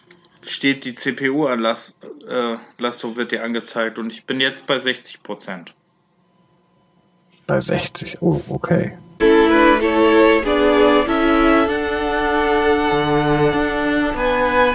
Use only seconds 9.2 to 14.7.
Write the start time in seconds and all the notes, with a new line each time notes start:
9.20 A3 C#4 E4 A4
9.49 D4 B4
9.80 E4 A4 C#5
10.43 B3 D4 G#4 D5
11.06 C#4 E4 A4 E5
11.66 D4 F#5
12.91 D3
13.53 D4
14.14 B3 B4 G#5